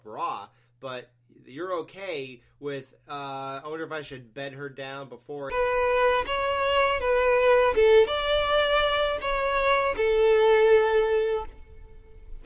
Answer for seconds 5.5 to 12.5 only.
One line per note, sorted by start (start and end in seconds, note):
5.50 6.24 B4
6.26 7.00 C#5
7.00 7.74 B4
7.75 8.07 A4
8.07 9.18 D5
9.21 9.95 C#5
9.96 11.45 A4